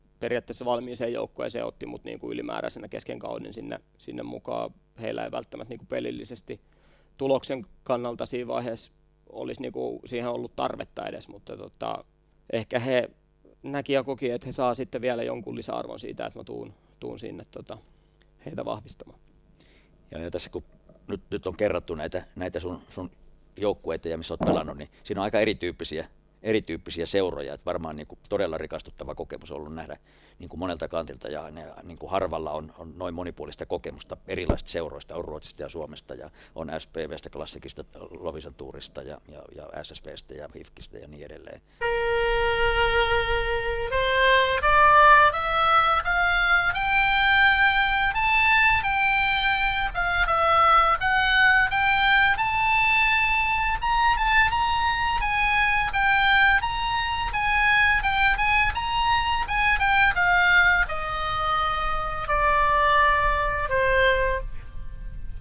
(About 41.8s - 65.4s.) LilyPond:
\new Staff \with { instrumentName = "oboe" } { \time 4/4 \tempo 4 = 85 ais'2. c''4 | d''4 e''4 f''4 g''4~ | g''4 a''4 g''4. f''8 | e''4 fis''4 g''4 a''4~ |
a''4 ais''8 a''8 ais''4 gis''4 | g''4 ais''4 gis''4 g''8 gis''8 | ais''4 gis''8 g''8 f''4 dis''4~ | dis''4 d''2 c''4 | }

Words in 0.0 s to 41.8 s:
periaatteessa valmiiseen joukkueeseen otti mut niin kuin ylimääräisenä kesken kauden sinne, sinne mukaan. Heillä ei välttämättä niin kuin pelillisesti tuloksen kannalta siinä vaiheessa olisi niin kuin siihen ollut tarvetta edes, mutta tota, ehkä he näki ja koki, että he saa sitten vielä jonkun lisäarvon siitä, että mä tuun, tuun sinne tota, heitä vahvistamaan. Ja, ja tässä kun nyt, nyt on kerrattu näitä, näitä sun, sun joukkueita ja missä olet pelannut, niin siinä on aika erityyppisiä, erityyppisiä seuroja. Että varmaan niin kuin todella rikastuttava kokemus on ollut nähdä niin kuin monelta kantilta ja ne, niin kuin harvalla on, on noin monipuolista kokemusta erilaisista seuroista, on Ruotsista ja Suomesta ja on SPVstä, Klassikista, Lovisan Tuurista ja, ja, ja SSVstä ja HIFKistä ja niin edelleen,